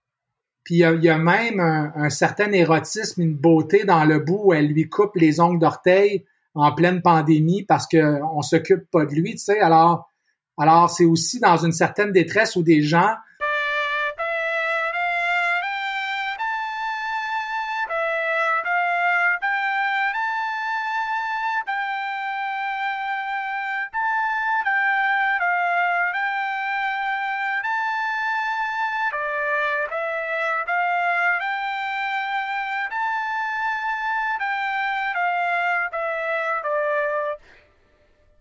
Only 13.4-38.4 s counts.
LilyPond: \new Staff \with { instrumentName = "trumpet" } { \time 4/4 \tempo 4 = 80 d''4 e''4 f''4 g''4 | a''2 e''4 f''4 | g''4 a''2 g''4~ | g''2 a''4 g''4 |
f''4 g''2 a''4~ | a''4 d''4 e''4 f''4 | g''2 a''2 | g''4 f''4 e''4 d''4 | }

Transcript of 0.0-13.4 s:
Puis il y, a, même un, certain érotisme, une beauté dans le bout où elle lui coupe les ongles d'orteil en pleine pandémie parce qu'on s'occupe pas de lui, tu sais. Alors, alors, c'est aussi dans une certaine détresse où des gens